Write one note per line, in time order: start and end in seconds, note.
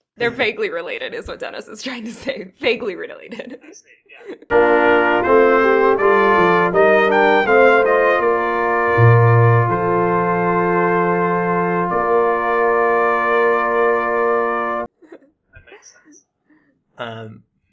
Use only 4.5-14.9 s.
4.50 5.24 A#3
4.50 5.24 D4
4.50 5.61 F4
4.50 5.22 A#4
5.22 5.99 A3
5.22 5.99 C4
5.22 5.96 C5
5.61 5.97 G4
5.97 6.36 G3
5.97 6.73 F4
5.97 6.71 A4
5.97 6.71 D5
6.37 6.72 F3
6.72 7.45 G3
6.72 7.07 D#4
6.72 7.46 A#4
6.72 7.10 D#5
7.07 7.44 D4
7.07 7.46 G5
7.45 8.19 A3
7.45 7.83 C4
7.45 8.21 C5
7.45 7.83 F5
7.85 14.86 F4
7.85 8.21 D#5
8.19 8.93 A#3
8.19 9.67 A#4
8.19 9.69 D5
8.96 9.67 A#2
9.67 11.90 F3
9.67 11.90 A4
9.67 11.89 C5
11.89 14.86 A#3
11.89 14.86 A#4
11.89 14.85 D5